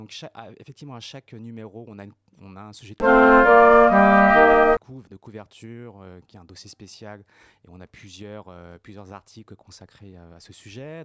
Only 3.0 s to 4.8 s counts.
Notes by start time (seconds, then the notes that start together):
3.00 A3 C4 F4 C5
3.44 A#3 D5
3.88 G3 G4 D#5
4.33 D#3